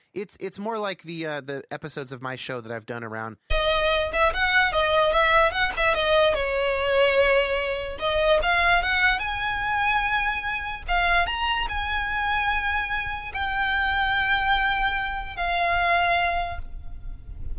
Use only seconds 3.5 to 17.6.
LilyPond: \new Staff \with { instrumentName = "violin" } { \time 4/4 \tempo 4 = 147 dis''4. e''8 fis''4 dis''4 | e''4 fis''8 e''8 dis''4 cis''4~ | cis''2. dis''4 | f''4 fis''4 gis''2~ |
gis''2 f''4 ais''4 | gis''1 | g''1~ | g''4 f''2. | }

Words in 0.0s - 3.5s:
It's, it's more like the, uh, the episodes of my show that I've done around